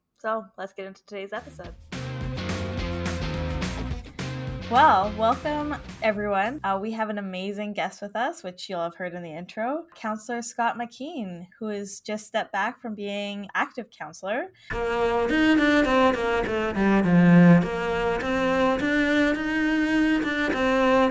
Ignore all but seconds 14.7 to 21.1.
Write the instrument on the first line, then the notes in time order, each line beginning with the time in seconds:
cello
14.71 A#3
15.29 D#4
15.58 D4
15.85 C4
16.14 A#3
16.47 A3
16.75 G3
17.04 F3
17.62 A#3
18.21 C4
18.80 D4
19.35 D#4
20.23 D4
20.53 C4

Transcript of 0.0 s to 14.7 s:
So let's get into today's episode. Well, welcome everyone. Uh, we have an amazing guest with us, which you'll have heard in the intro, Councillor Scott McKeen, who has just stepped back from being active councillor,